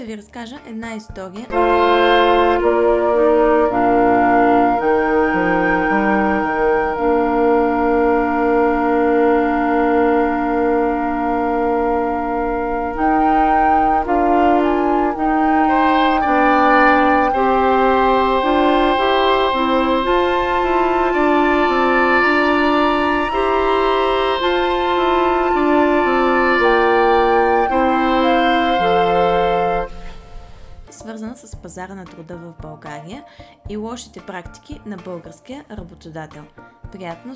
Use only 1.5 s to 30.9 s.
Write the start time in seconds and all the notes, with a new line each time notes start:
1.50 A3 F4 C5 F5
2.60 A#3 A#4 D5
3.13 D#4
3.69 A#2 D4 F5
4.77 D#3 D#4 G5
5.32 F3
5.89 G3
6.42 D#3
6.94 A#3 D4 F5
12.94 D#4 G5
14.04 D4 F4 F5
14.62 G#5
15.14 D#4 G5
15.67 C5
16.20 B3 D4 D5
17.32 C4 G4 C5
18.42 D4 F4
18.97 E4 G4
19.52 C4 E4
20.02 F4 A5
20.62 E4
21.13 D4 D5
21.68 C4
22.21 D4 A#5
23.29 E4 G4 C5
24.39 F4 A5
24.96 E4
25.54 D4 D5
26.04 C4
26.58 A#3 G5
27.68 C4 E4 C5
28.22 F5
28.78 F3 A4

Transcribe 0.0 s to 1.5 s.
ви разкажа една история,